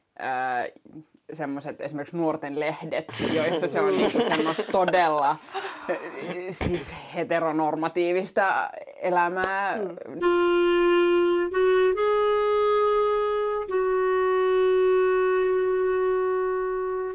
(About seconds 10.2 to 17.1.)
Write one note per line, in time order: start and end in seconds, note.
10.20 11.51 F4
11.51 11.94 F#4
11.94 13.68 G#4
13.68 17.15 F#4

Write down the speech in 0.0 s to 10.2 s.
ää, semmoiset esimerkiksi nuorten lehdet, joissa se on niinku semmoista todella siis heteronormatiivista elämää mm.